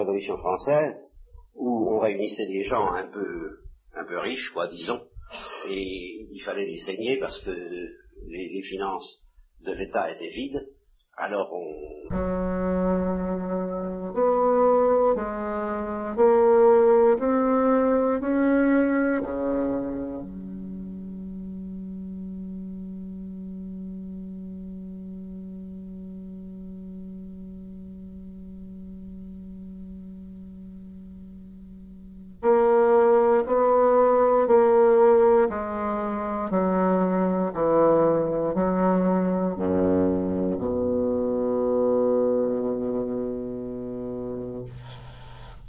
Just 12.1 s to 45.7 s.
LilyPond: \new Staff \with { instrumentName = "bassoon" } { \time 4/4 \tempo 4 = 59 fis2 b4 gis4 | ais4 c'4 cis'4 cis4 | fis1~ | fis1~ |
fis1 | ais4 b4 ais4 gis4 | fis4 e4 fis4 fis,4 | b,1 | }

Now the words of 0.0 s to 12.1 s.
Révolution française, où on réunissait des gens un peu, un peu riches, quoi, disons, et il fallait les saigner parce que les, finances de l'État étaient vides, alors on